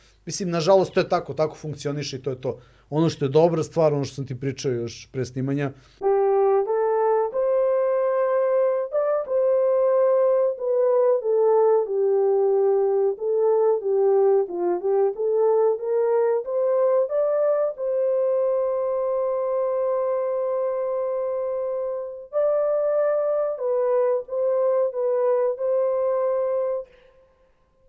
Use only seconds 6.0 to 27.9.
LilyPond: \new Staff \with { instrumentName = "horn" } { \time 4/4 \tempo 4 = 92 g'4 a'4 c''2~ | c''8 d''8 c''2 b'4 | a'4 g'2 a'4 | g'4 f'8 g'8 a'4 ais'4 |
c''4 d''4 c''2~ | c''1~ | c''4 d''2 b'4 | c''4 b'4 c''2 | }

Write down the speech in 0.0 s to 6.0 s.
Mislim nažalost to je tako, tako funkcioniše i to je to. Ono što je dobra stvar, ono što sam ti pričao još pre snimanja,